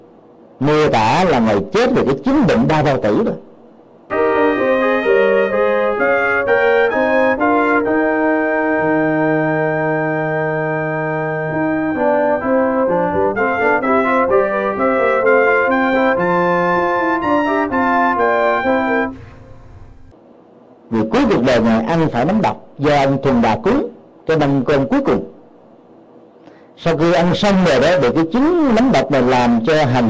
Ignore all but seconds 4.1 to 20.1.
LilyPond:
<<
  \new Staff \with { instrumentName = "trumpet" } { \time 4/4 \tempo 4 = 128 dis''1 | f''4 g''4 gis''4 f''4 | g''1~ | g''1~ |
g''2.~ g''8. f''16~ | f''8. e''4 d''4 e''4 f''16~ | f''8. g''4 a''2~ a''16 | ais''4 a''4 g''2 | }
  \new Staff \with { instrumentName = "horn" } { \time 4/4 ais'4 c''4 cis''4 c''4 | cis''2 c''4 ais'4~ | ais'1~ | ais'1~ |
ais'8. d''4 c''4. b'8 a'16~ | a'8. g'8 c''4 b'8 c''4~ c''16~ | c''1 | d''8 e''8 f''4 d''4 c''8 ais'8 | }
  \new Staff \with { instrumentName = "trombone" } { \time 4/4 g'4. gis'8 ais'4 gis'4~ | gis'4 ais'4 dis'4 f'4 | dis'1~ | dis'1~ |
dis'8. d'4 e'4 d'4 c'16~ | c'16 d'8 e'8 f'8 g'2 c'16~ | c'16 f'4 e'8 f'2~ f'16~ | f'8 g'8 f'2 e'4 | }
  \new Staff \with { instrumentName = "tuba" } { \time 4/4 dis'8 d'8 c'4 g4 gis4 | cis'4 ais4 c'4 d'4 | dis'2 dis2~ | dis2.~ dis8. dis'16~ |
dis'8. b4 c'4 f8 g8 a16~ | a16 b8 c'4 g4 c'8 ais8 a16~ | a8. c'4 f4~ f16 f'8 e'8 | d'4 c'4 ais4 c'4 | }
>>